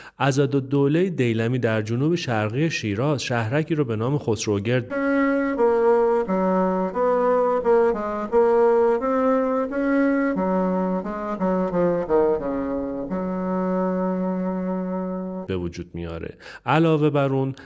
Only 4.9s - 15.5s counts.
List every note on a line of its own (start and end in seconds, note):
4.90 5.56 C#4
5.56 6.25 A#3
6.27 6.92 F#3
6.92 7.61 B3
7.63 7.93 A#3
7.93 8.27 G#3
8.31 8.99 A#3
8.99 9.68 C4
9.70 10.35 C#4
10.35 11.03 F#3
11.03 11.37 G#3
11.38 11.71 F#3
11.71 12.05 F3
12.07 12.38 D#3
12.38 13.06 C#3
13.09 15.47 F#3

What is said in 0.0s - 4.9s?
ازاد و دوله دیلمی در جنوب شرقی شیراز شهرکی رو به نام خسروگرد